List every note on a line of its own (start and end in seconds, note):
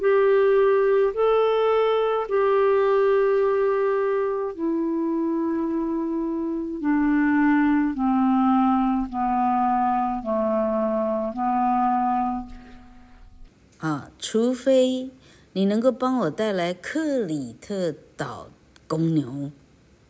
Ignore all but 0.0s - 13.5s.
0.00 1.13 G4
1.13 2.26 A4
2.28 4.54 G4
4.54 6.80 E4
6.80 7.93 D4
7.93 9.07 C4
9.09 10.22 B3
10.22 11.33 A3
11.33 12.46 B3